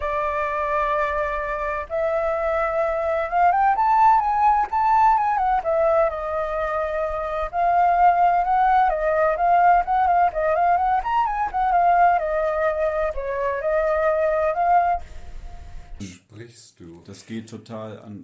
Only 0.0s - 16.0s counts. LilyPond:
\new Staff \with { instrumentName = "flute" } { \time 4/4 \tempo 4 = 128 d''1 | e''2. f''8 g''8 | a''4 gis''4 a''4 gis''8 fis''8 | e''4 dis''2. |
f''2 fis''4 dis''4 | f''4 fis''8 f''8 dis''8 f''8 fis''8 ais''8 | gis''8 fis''8 f''4 dis''2 | cis''4 dis''2 f''4 | }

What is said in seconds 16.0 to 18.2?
sprichst du? Das geht total an.